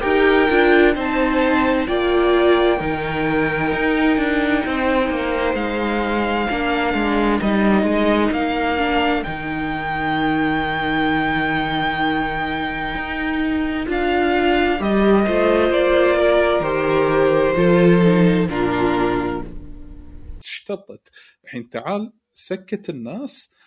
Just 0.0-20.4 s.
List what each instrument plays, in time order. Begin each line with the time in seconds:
0.00 cello D#4, viola G4, violin A#4 G5
0.49 cello D4, viola F4
0.94 cello C4, viola D#4, violin C5 A5
1.87 cello A#3, viola F4, violin D5 G5
2.78 cello D#3, viola D#4, violin A#4
3.72 cello D#4
4.17 cello D4
4.65 cello C4, violin C5
5.09 cello A#3
5.54 cello G#3, violin F5
6.49 cello A#3, viola D4, violin A#4
6.94 cello G#3
7.41 cello G3, viola D#4, violin D#5
7.83 cello G#3
8.31 cello A#3, violin F5
8.77 viola D4
9.23 cello D#3, viola D#4, violin G5
12.95 cello D#4
13.85 cello D4, viola F4, violin F5
14.79 cello G3, viola G4, violin D#5
15.26 cello A3, viola F4, violin C5
15.69 cello A#3, violin D5
16.16 violin A#4
16.60 cello D#3, viola G4, violin C5
17.55 cello F3, viola F4, violin A4
18.01 viola D#4
18.48 cello A#2, viola D4, violin F4 A#4